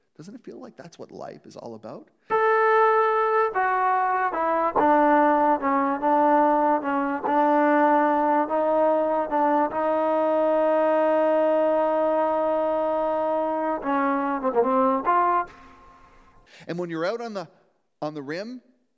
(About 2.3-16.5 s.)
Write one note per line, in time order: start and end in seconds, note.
2.30 3.52 A4
3.54 4.32 F#4
4.32 4.73 E4
4.78 5.60 D4
5.60 6.00 C#4
6.00 6.81 D4
6.81 7.22 C#4
7.26 8.48 D4
8.48 9.29 D#4
9.29 9.70 D4
9.70 13.81 D#4
13.82 14.41 C#4
14.41 14.51 C4
14.54 14.62 A#3
14.62 15.03 C4
15.05 15.46 F4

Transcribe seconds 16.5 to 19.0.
And when you're out on the on the rim,